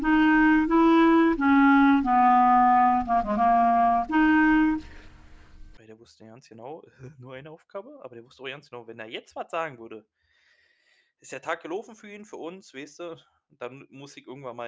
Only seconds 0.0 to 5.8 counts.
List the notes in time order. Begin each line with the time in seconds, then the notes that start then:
0.00 D#4
0.67 E4
1.36 C#4
2.02 B3
3.05 A#3
3.23 G#3
3.36 A#3
4.08 D#4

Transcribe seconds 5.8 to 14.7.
weil der wusste ganz genau, nur eine Aufgabe, aber der wusste auch ganz genau, wenn er jetzt was sagen würde, ist der Tag gelaufen für ihn, für uns, weißt du, dann muss ich irgendwann mal